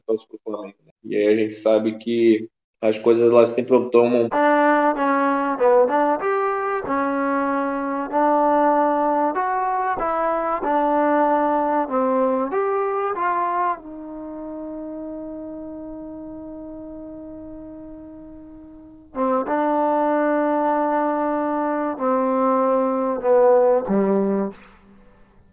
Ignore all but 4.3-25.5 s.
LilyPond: \new Staff \with { instrumentName = "trombone" } { \time 4/4 \tempo 4 = 95 d'4 cis'4 b8 d'8 g'4 | cis'2 d'2 | fis'4 e'4 d'2 | c'4 g'4 f'4 dis'4~ |
dis'1~ | dis'2.~ dis'8 c'8 | d'1 | c'2 b4 g4 | }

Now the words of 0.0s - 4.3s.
torce para o Flamengo. Né? E aí a gente sabe que as coisas elas sempre tomam